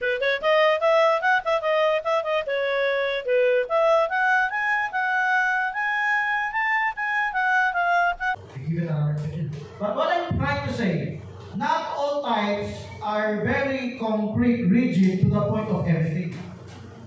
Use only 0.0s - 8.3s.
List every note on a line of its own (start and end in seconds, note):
0.01 0.20 B4
0.20 0.41 C#5
0.41 0.80 D#5
0.80 1.21 E5
1.21 1.41 F#5
1.44 1.61 E5
1.61 2.02 D#5
2.04 2.23 E5
2.23 2.44 D#5
2.46 3.25 C#5
3.25 3.66 B4
3.68 4.09 E5
4.09 4.50 F#5
4.50 4.91 G#5
4.91 5.73 F#5
5.73 6.52 G#5
6.52 6.93 A5
6.96 7.32 G#5
7.32 7.73 F#5
7.73 8.13 F5
8.19 8.35 F#5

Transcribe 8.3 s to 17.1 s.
They give it another definition. But what I'm trying to say, not all types are very concrete, rigid to the point of everything.